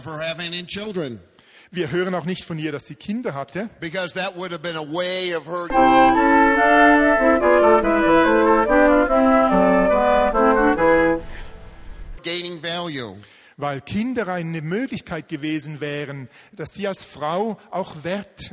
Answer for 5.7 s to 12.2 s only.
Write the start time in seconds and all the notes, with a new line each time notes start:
5.70 C3 E4 C5 G5
6.13 C#4 A4 A5
6.52 D4 F5
6.98 E5
7.18 C4 E4
7.38 B3 F4 G#4 D5
7.61 A3 A4
7.80 G#3 E4 B4 E5
8.00 E3 D5
8.14 E5
8.23 A3 C5
8.44 A4
8.64 B3 D4 G4 D5
8.88 F4
9.06 C4 E4 E5
9.49 F#3 A4 D5
9.89 G#3 B3 B4
10.31 A3 C4 E4 C5
10.55 D4 F#4
10.75 E3 E4 G#4 B4